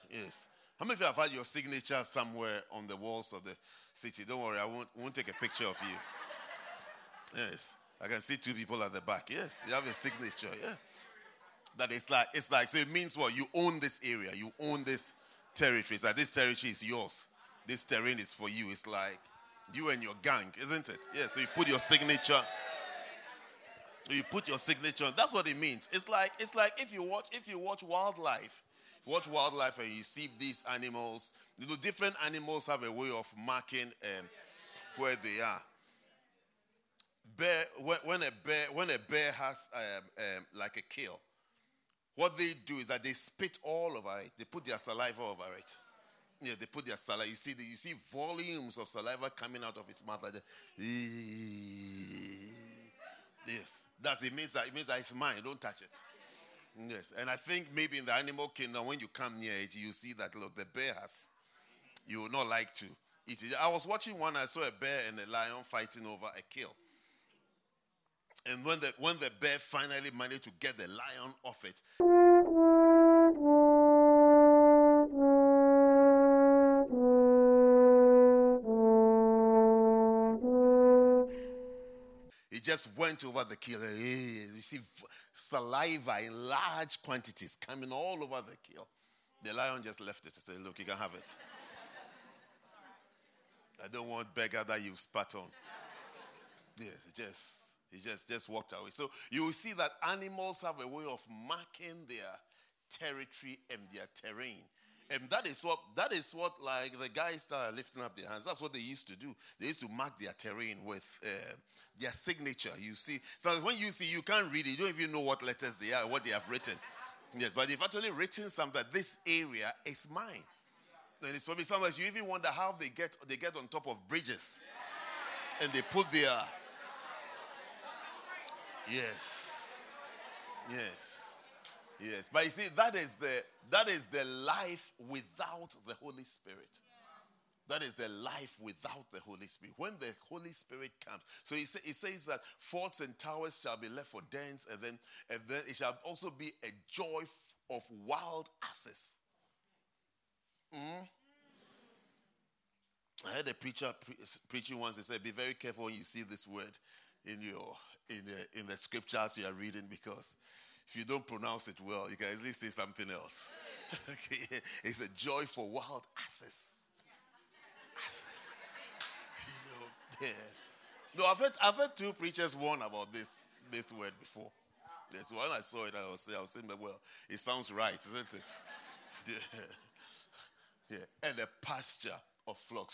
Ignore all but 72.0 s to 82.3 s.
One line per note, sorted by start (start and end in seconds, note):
72.00 72.44 F4
72.45 73.34 E4
73.34 75.10 D4
75.10 76.86 C#4
76.90 78.63 B3
78.63 80.39 A3
80.41 81.29 B3